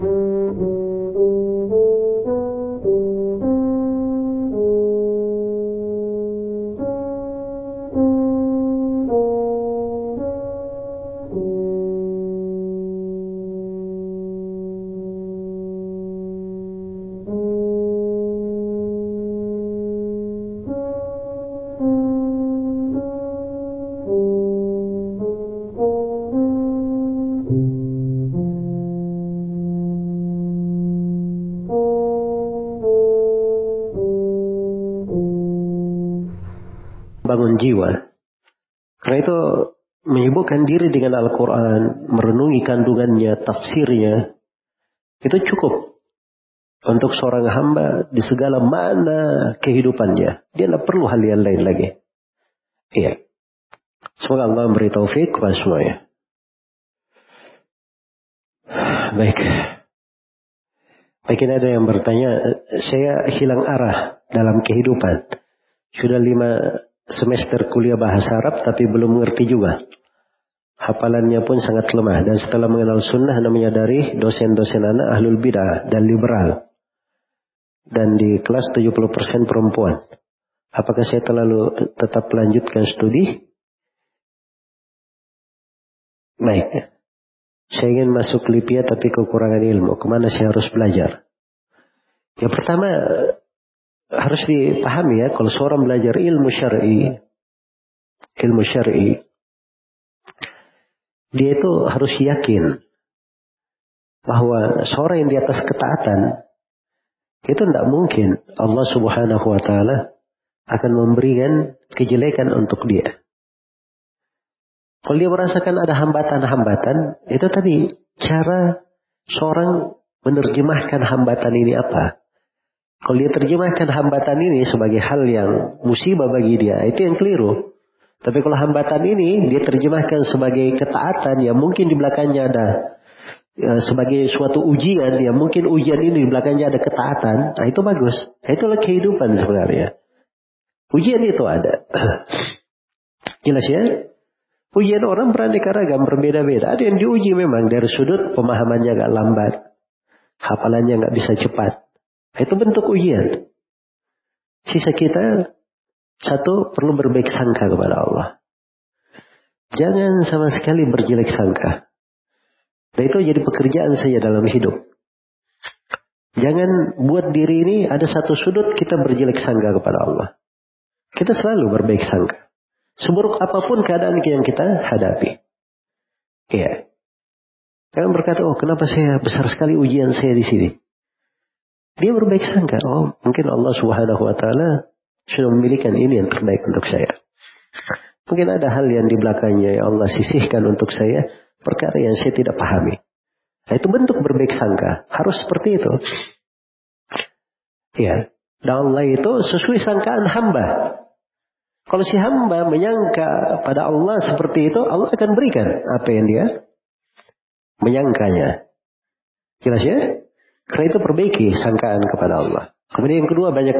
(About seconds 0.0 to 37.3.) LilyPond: \new Staff \with { instrumentName = "tuba" } { \time 4/4 \tempo 4 = 53 g8 fis8 g8 a8 b8 g8 c'4 | gis2 cis'4 c'4 | ais4 cis'4 fis2~ | fis2.~ fis16 gis8.~ |
gis2~ gis16 cis'4 c'8.~ | c'16 cis'4 g4 gis8 ais8 c'8.~ | c'16 c8. f2. | ais4 a4 g4 f4 | }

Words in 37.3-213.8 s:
membangun jiwa. Karena itu menyibukkan diri dengan Al-Quran. Merenungi kandungannya, tafsirnya. Itu cukup untuk seorang hamba di segala mana kehidupannya. Dia tidak perlu hal yang lain lagi. Iya. Semoga Allah memberi taufik kepada semuanya. Baik. Ini ada yang bertanya, saya hilang arah dalam kehidupan. Sudah lima semester kuliah bahasa Arab tapi belum mengerti juga. Hafalannya pun sangat lemah dan setelah mengenal sunnah anda menyadari dosen-dosen anak ahlul bidah dan liberal dan di kelas 70% perempuan. Apakah saya terlalu tetap melanjutkan studi? Baik. Saya ingin masuk Lipia tapi kekurangan ilmu. Ke mana saya harus belajar? Ya pertama harus dipahami ya kalau seorang belajar ilmu syar'i, ilmu syar'i, dia itu harus yakin bahwa seorang yang di atas ketaatan itu tidak mungkin Allah subhanahu wa ta'ala akan memberikan kejelekan untuk dia. Kalau dia merasakan ada hambatan-hambatan, itu tadi cara seorang menerjemahkan hambatan ini apa. Kalau dia terjemahkan hambatan ini sebagai hal yang musibah bagi dia, itu yang keliru. Tapi kalau hambatan ini dia terjemahkan sebagai ketaatan yang mungkin di belakangnya ada ya, sebagai suatu ujian ya mungkin ujian ini di belakangnya ada ketaatan nah itu bagus. Nah, itulah kehidupan sebenarnya. Ujian itu ada. Jelas ya? Ujian orang beraneka ragam berbeda-beda. Ada yang diuji memang dari sudut pemahamannya agak lambat. Hafalannya nggak bisa cepat itu bentuk ujian sisa kita satu perlu berbaik sangka kepada Allah jangan sama sekali berjelek sangka dan itu jadi pekerjaan saya dalam hidup. Jangan buat diri ini ada satu sudut kita berjelek sangka kepada Allah. Kita selalu berbaik sangka. Seburuk apa pun keadaan yang kita hadapi. Iya. Jangan berkata, oh kenapa saya besar sekali ujian saya di sini. Dia berbaik sangka. Oh mungkin Allah subhanahu wa ta'ala sudah memilihkan ini yang terbaik untuk saya. Mungkin ada hal yang di belakangnya yang Allah sisihkan untuk saya perkara yang saya tidak pahami. Nah, itu bentuk berbaik sangka. Harus seperti itu. Ya. Dan Allah itu sesuai sangkaan hamba. Kalau si hamba menyangka pada Allah seperti itu, Allah akan berikan apa yang dia menyangkanya. Jelas ya? Karena itu perbaiki sangkaan kepada Allah. Kemudian yang kedua banyak